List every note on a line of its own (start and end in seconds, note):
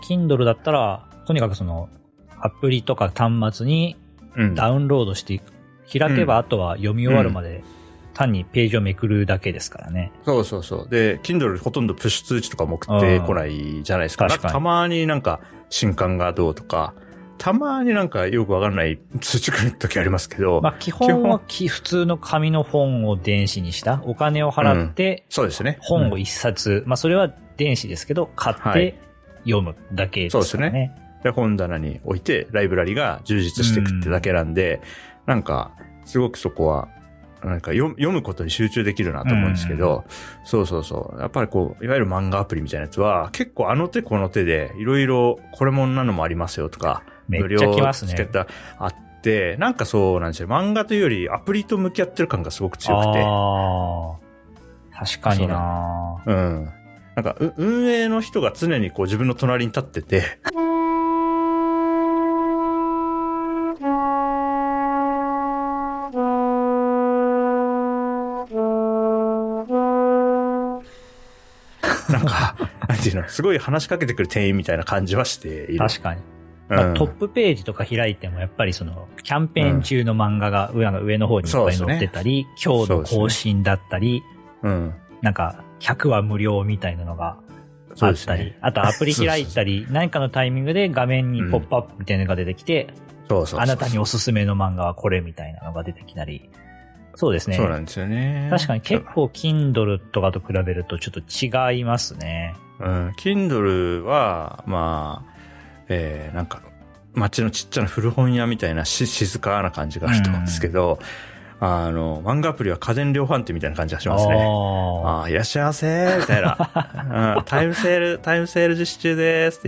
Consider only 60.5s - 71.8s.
60.50 63.74 E4
63.76 66.09 C#4
66.09 68.45 B3
68.47 69.64 A3
69.65 70.83 B3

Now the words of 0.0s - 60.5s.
Kindle だったら、とにかくその、アプリとか端末にうん。ダウンロードしていく。開けばあとは読み終わるまで、単にページをめくるだけですからね。そうそうそう。で、Kindle ほとんどプッシュ通知とかも送ってこないじゃないですか。確かたまになんか新刊がどうとか、たまになんかよくわかんない通知来る時ありますけど、まあ基本はき普通の紙の本を電子にした。お金を払って、そうですね。本を一冊、まあそれは電子ですけど、買ってはい読むだけですからね。で、本棚に置いて、ライブラリが充実していくってだけなんで、なんか、すごくそこは、なんか読読むことに集中できるなと思うんですけど、そうそうそう。やっぱりこう、いわゆる漫画アプリみたいなやつは、結構あの手この手で、いろいろ、これもんなのもありますよとか、めっちゃ来ますね無料チケットあって、なんかそうなんですよ。漫画というより、アプリと向き合ってる感がすごく強くて。ああ。確かになうん。なんか、う運営の人が常にこう自分の隣に立ってて、